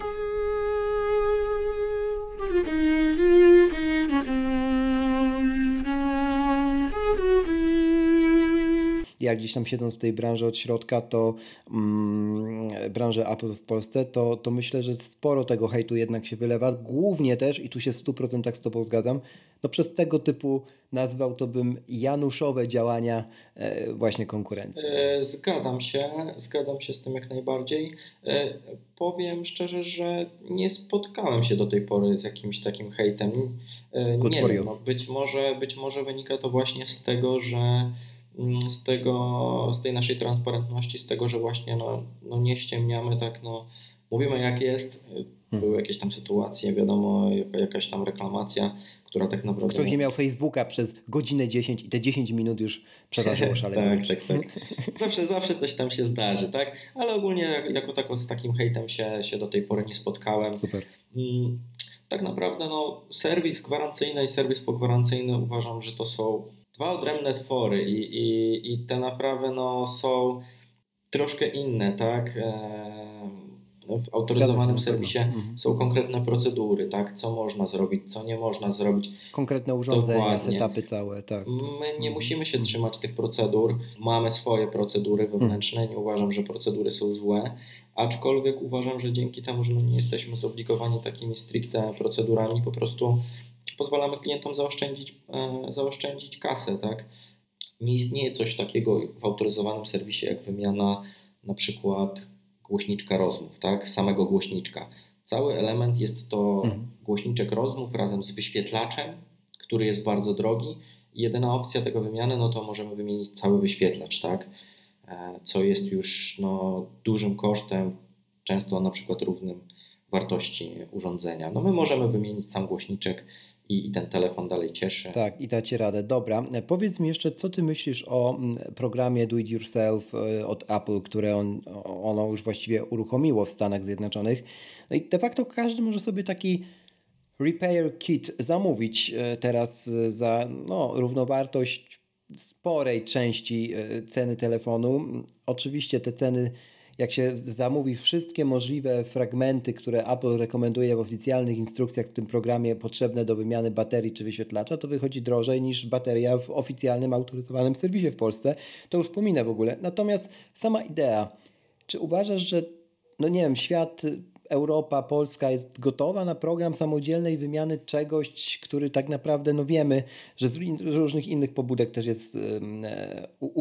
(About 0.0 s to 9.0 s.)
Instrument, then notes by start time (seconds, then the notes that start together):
viola
0.00 G#4
2.38 G4
2.51 F4
2.66 D#4
3.17 F4
3.71 D#4
4.09 C#4
4.26 C4
5.84 C#4
6.92 G#4
7.17 F#4
7.45 E4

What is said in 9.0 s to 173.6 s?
jak gdzieś tam siedząc w tej branży od środka, to mm, Apple w Polsce, to, to myślę, że sporo tego hejtu jednak się wylewa. Głównie też, i tu się w 100% z Tobą zgadzam, no przez tego typu nazwał to bym januszowe działania e, właśnie konkurencji. E, zgadzam się, zgadzam się z tym jak najbardziej. E, powiem szczerze, że nie spotkałem się do tej pory z jakimś takim hejtem. Good nie wiem, no być, może, być może wynika to właśnie z tego, że mm, z tego, z tej naszej transparentności, z tego, że właśnie no, no nie ściemniamy tak, no mówimy jak jest, były hmm. jakieś tam sytuacje, wiadomo, jakaś tam reklamacja, która tak naprawdę... Ktoś nie miał Facebooka przez godzinę 10 i te 10 minut już przeważyło szalenie. tak, tak, tak. Zawsze, zawsze coś tam się zdarzy, tak? Ale ogólnie jako tako z takim hejtem się, się do tej pory nie spotkałem. Super. Mm, tak naprawdę no, serwis gwarancyjny i serwis pogwarancyjny uważam, że to są dwa odrębne twory i, i, i te naprawy no, są troszkę inne, tak? Eee, w autoryzowanym serwisie mhm. są konkretne procedury, tak? Co można zrobić, co nie można zrobić. Konkretne urządzenia, Dokładnie. setupy całe, tak. My nie mhm. musimy się trzymać tych procedur. Mamy swoje procedury wewnętrzne. Nie uważam, że procedury są złe, aczkolwiek uważam, że dzięki temu, że nie jesteśmy zobligowani takimi stricte procedurami, po prostu pozwalamy klientom zaoszczędzić, e, zaoszczędzić kasę, tak? Nie istnieje coś takiego w autoryzowanym serwisie jak wymiana na przykład głośniczka rozmów, tak? Samego głośniczka. Cały element jest to mhm. głośniczek rozmów razem z wyświetlaczem, który jest bardzo drogi. Jedyna opcja tego wymiany, no to możemy wymienić cały wyświetlacz, tak? E, co jest już no, dużym kosztem, często na przykład równym wartości urządzenia. No my możemy wymienić sam głośniczek i, i ten telefon dalej cieszy. Tak, i dacie radę. Dobra, powiedz mi jeszcze, co ty myślisz o mm, programie Do It Yourself e, od Apple, które on, ono już właściwie uruchomiło w Stanach Zjednoczonych. No i de facto każdy może sobie taki repair kit zamówić e, teraz za no, równowartość sporej części ceny telefonu. Oczywiście te ceny jak się zamówi wszystkie możliwe fragmenty, które Apple rekomenduje w oficjalnych instrukcjach w tym programie potrzebne do wymiany baterii czy wyświetlacza, to wychodzi drożej niż bateria w oficjalnym autoryzowanym serwisie w Polsce. To już pominę w ogóle. Natomiast sama idea, czy uważasz, że no nie wiem, świat Europa, Polska jest gotowa na program samodzielnej wymiany czegoś, który tak naprawdę, no wiemy, że z różnych innych pobudek też jest e,